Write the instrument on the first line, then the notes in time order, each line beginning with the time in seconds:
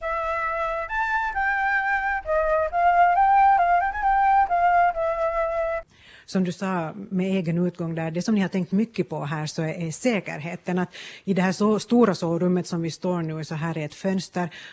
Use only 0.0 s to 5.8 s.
flute
0.01 E5
0.88 A5
1.34 G5
2.24 D#5
2.71 F5
3.15 G5
3.58 F5
3.80 G5
3.92 G#5
4.02 G5
4.48 F5
4.93 E5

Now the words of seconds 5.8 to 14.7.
Som du sa, med egen utgång där, det som ni har tänkt mycket på här så är, är säkerheten. Att I det här så stora sovrummet som vi står nu så här är ett fönster